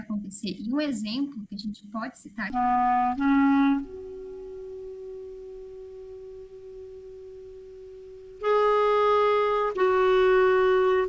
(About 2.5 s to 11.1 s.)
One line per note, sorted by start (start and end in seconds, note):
2.50 3.16 B3
3.16 3.80 C#4
3.80 8.41 F#4
8.41 9.73 G#4
9.75 11.07 F#4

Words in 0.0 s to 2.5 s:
acontecer. E um exemplo que a gente pode citar